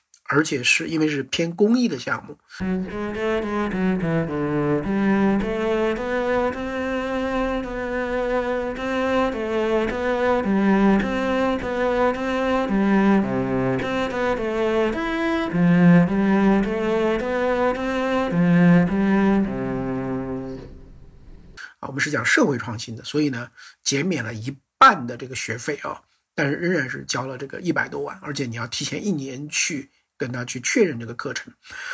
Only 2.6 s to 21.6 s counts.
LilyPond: \new Staff \with { instrumentName = "cello" } { \time 4/4 \tempo 4 = 107 fis8 gis8 a8 gis8 fis8 e8 d4 | g4 a4 b4 c'4~ | c'4 b2 c'4 | a4 b4 g4 c'4 |
b4 c'4 g4 c4 | c'8 b8 a4 e'4 f4 | g4 a4 b4 c'4 | f4 g4 c2 | }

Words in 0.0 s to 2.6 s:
而且是因为是偏公益的项目